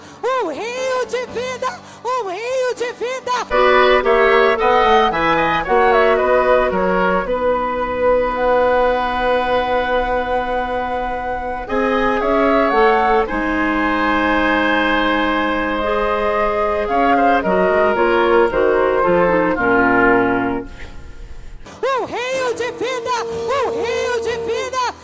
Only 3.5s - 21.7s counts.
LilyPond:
<<
  \new Staff \with { instrumentName = "flute" } { \time 4/4 \tempo 4 = 112 d''4 e''4 fis''4 gis''4 | fis''8 e''8 dis''4 cis''4 b'4~ | b'4 fis''2.~ | fis''2.~ fis''16 gis''8.~ |
gis''16 e''4 fis''4 gis''4.~ gis''16~ | gis''2. dis''4~ | dis''4 f''4 dis''4 cis''4 | c''2 ais'2 | }
  \new Staff \with { instrumentName = "oboe" } { \time 4/4 b'4 cis''4 dis''4 e''8 dis''8 | cis''4 b'4 ais'4 b'4~ | b'1~ | b'2.~ b'16 dis''8.~ |
dis''16 cis''2 c''4.~ c''16~ | c''1~ | c''4 cis''8 c''8 ais'2~ | ais'4 a'4 f'2 | }
  \new Staff \with { instrumentName = "clarinet" } { \time 4/4 fis'4 g'4 a'4 b'4 | fis'2. dis'4~ | dis'1~ | dis'2.~ dis'16 gis'8.~ |
gis'4~ gis'16 a'4 dis'4.~ dis'16~ | dis'2. gis'4~ | gis'2 fis'4 f'4 | fis'4 f'8 dis'8 cis'2 | }
  \new Staff \with { instrumentName = "bassoon" } { \time 4/4 b4 ais4 b8 a8 e4 | ais4 b4 fis4 b4~ | b1~ | b2.~ b16 c'8.~ |
c'16 cis'4 a4 gis4.~ gis16~ | gis1~ | gis4 cis'4 fis8 gis8 ais4 | dis4 f4 ais,2 | }
>>